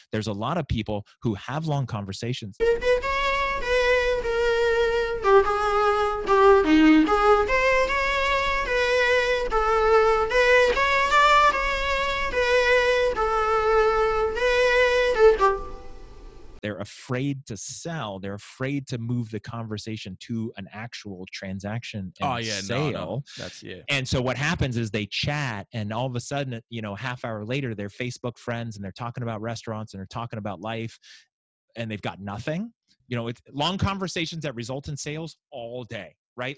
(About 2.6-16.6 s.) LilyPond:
\new Staff \with { instrumentName = "viola" } { \time 4/4 \tempo 4 = 148 ais'8 b'8 cis''4. b'4. | ais'2~ ais'8 g'8 gis'4~ | gis'4 g'4 dis'4 gis'4 | c''4 cis''2 b'4~ |
b'4 a'2 b'4 | cis''4 d''4 cis''2 | b'2 a'2~ | a'4 b'2 a'8 g'8 | }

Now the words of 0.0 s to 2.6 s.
There's a lot of people who have long conversations.